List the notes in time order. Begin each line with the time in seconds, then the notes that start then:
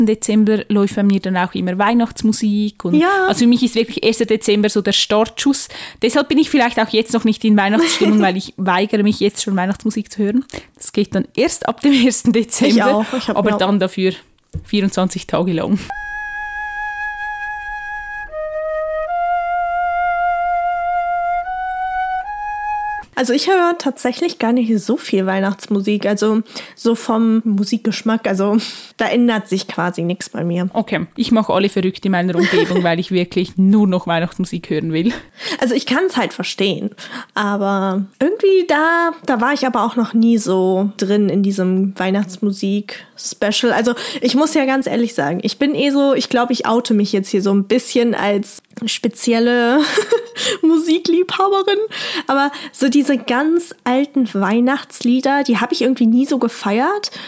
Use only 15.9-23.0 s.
15.90 G#5
18.28 D#5
19.07 F5
21.43 F#5
22.23 G#5